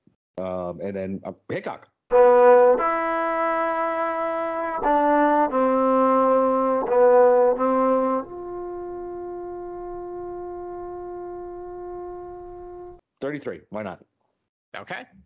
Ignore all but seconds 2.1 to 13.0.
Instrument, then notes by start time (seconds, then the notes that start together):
trombone
2.11 B3
2.78 E4
4.84 D4
5.50 C4
6.87 B3
7.56 C4
8.23 F4